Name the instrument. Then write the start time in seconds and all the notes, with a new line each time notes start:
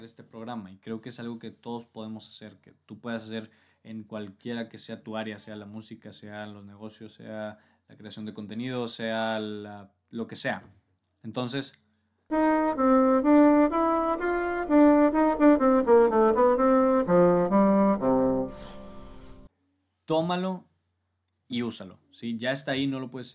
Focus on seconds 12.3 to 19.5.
bassoon
12.30 D#4
12.76 C4
13.22 D4
13.70 E4
14.19 F4
14.68 D4
15.12 D#4
15.39 D4
15.58 C4
15.86 A#3
16.09 A3
16.34 B3
16.56 C4
17.06 F3
17.49 G3
17.99 C3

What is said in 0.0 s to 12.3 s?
este programa. Y creo que es algo que todos podemos hacer, que tú puedas hacer en cualquiera que sea tu área, sea la música, sea los negocios, sea la creación de contenido, sea lo que sea. Entonces,